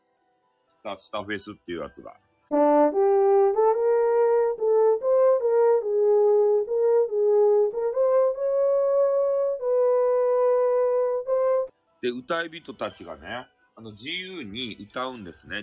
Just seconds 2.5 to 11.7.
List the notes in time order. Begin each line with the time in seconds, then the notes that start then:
2.51 D4
2.92 G4
3.54 A4
3.73 A#4
4.58 A4
5.01 C5
5.40 A#4
5.81 G#4
6.67 A#4
7.08 G#4
7.73 A#4
7.93 C5
8.34 C#5
9.59 B4
11.25 C5